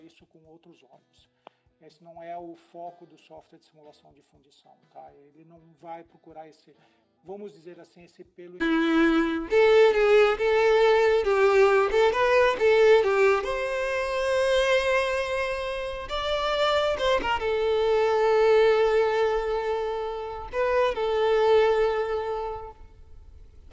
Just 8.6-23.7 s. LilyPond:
\new Staff \with { instrumentName = "violin" } { \time 4/4 \tempo 4 = 136 e'2 a'4 gis'4 | a'2 g'4. a'8 | b'4 a'4 g'4 c''4~ | c''1~ |
c''4 d''2 c''8 ais'8 | a'1~ | a'2. b'4 | a'1 | }